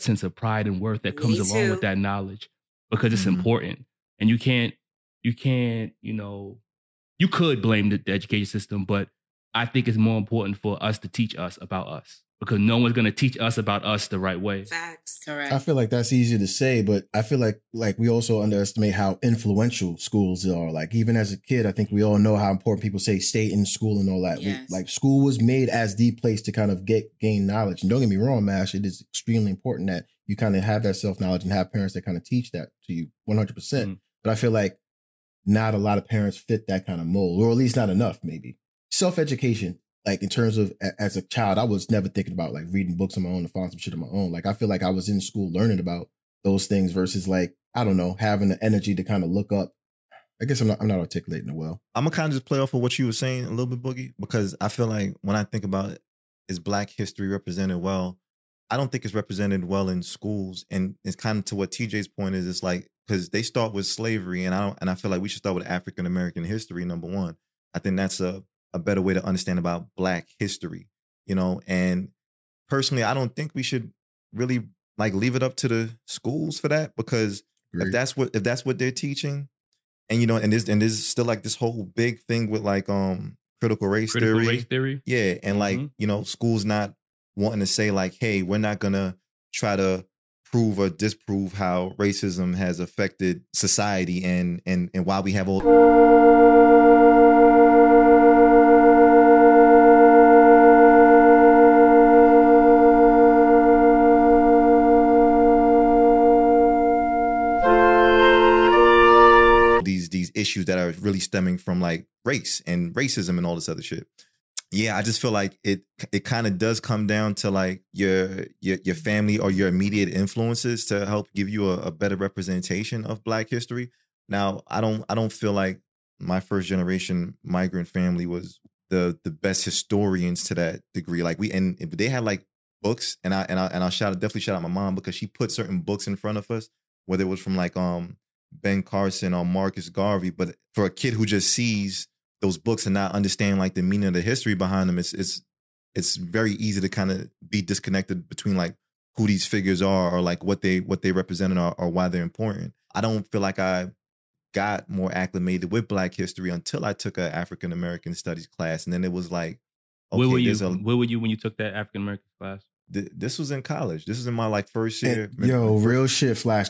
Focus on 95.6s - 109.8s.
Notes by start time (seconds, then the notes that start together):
95.60 A#3 D4 A#4 F5
107.62 A3 F4 C5
108.18 A#5
108.70 A#3 D5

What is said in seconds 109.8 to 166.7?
these these issues that are really stemming from like race and racism and all this other shit." Yeah, I just feel like it it kind of does come down to like your your your family or your immediate influences to help give you a, a better representation of Black history. Now, I don't I don't feel like my first generation migrant family was the the best historians to that degree. Like we and they had like books, and I and I and I'll shout definitely shout out my mom because she put certain books in front of us, whether it was from like um Ben Carson or Marcus Garvey. But for a kid who just sees those books and not understand like the meaning of the history behind them, it's it's it's very easy to kind of be disconnected between like who these figures are or like what they what they represent or, or why they're important. I don't feel like I got more acclimated with Black history until I took a African American studies class, and then it was like, okay, where were you? a where were you when you took that African American class? th- this was in college. This is in my like first year. And, yo, real shit, Flash.